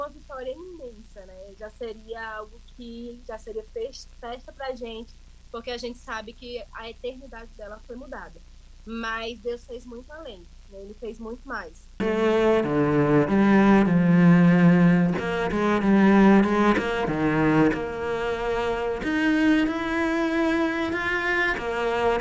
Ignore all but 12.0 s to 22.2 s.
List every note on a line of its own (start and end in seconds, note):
12.00 12.64 A3
12.64 13.27 D3
13.27 13.85 G3
13.85 15.13 F3
15.18 15.50 A#3
15.51 15.82 G#3
15.82 16.44 G3
16.44 16.76 G#3
16.78 17.07 A#3
17.07 17.71 D#3
17.73 19.01 A#3
19.03 19.67 D#4
19.67 20.92 E4
20.92 21.56 F4
21.57 22.20 A#3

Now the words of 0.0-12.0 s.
uma vitória imensa, né, já seria algo que já seria festa para gente, porque a gente sabe que a eternidade dela foi mudada. Mas Deus fez muito além, né, ele fez muito mais.